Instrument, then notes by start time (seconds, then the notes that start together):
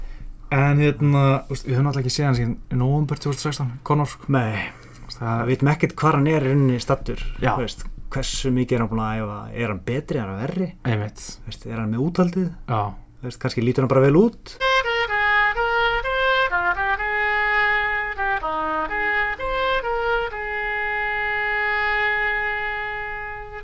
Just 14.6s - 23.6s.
oboe
14.60 C5
14.83 A#4
15.08 G#4
15.55 A#4
16.03 C5
16.50 F4
16.75 G4
16.97 G#4
18.16 G4
18.41 D#4
18.88 G#4
19.38 C5
19.82 A#4
20.31 G#4